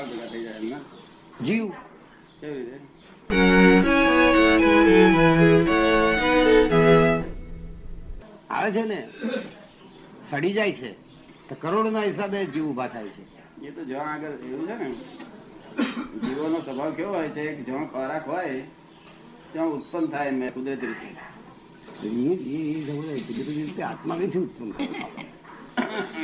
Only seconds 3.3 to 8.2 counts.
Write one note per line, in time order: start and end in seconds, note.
3.30 3.82 F#3
3.30 3.82 C#4
3.30 3.82 A#4
3.30 3.83 F#5
3.82 4.07 C#4
3.82 6.17 E4
3.82 4.60 C#5
3.82 4.33 G#5
4.07 4.33 B3
4.33 4.62 A3
4.33 4.58 F#5
4.58 4.87 G#3
4.58 4.84 B4
4.58 5.62 G#5
4.84 5.13 F#3
4.84 5.11 A4
5.12 5.65 E3
5.12 5.38 B4
5.39 5.65 G#4
5.65 6.18 A3
5.65 6.17 C#5
5.65 6.70 F#5
6.17 6.69 B3
6.17 6.69 D#4
6.17 6.44 B4
6.44 6.69 A4
6.69 7.21 E3
6.69 7.21 B3
6.69 7.21 G#4
6.69 7.22 E5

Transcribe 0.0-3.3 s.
જીવ. કેવી રીતે?